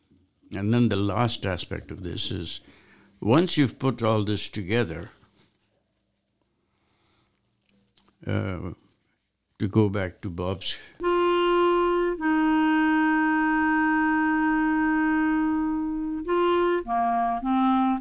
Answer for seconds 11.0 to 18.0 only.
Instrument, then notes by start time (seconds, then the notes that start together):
clarinet
11.00 F4
12.17 D#4
16.25 F4
16.84 A#3
17.41 C4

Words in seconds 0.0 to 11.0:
and then the last aspect of this is once you've put all this together, uh, to go back to Bob's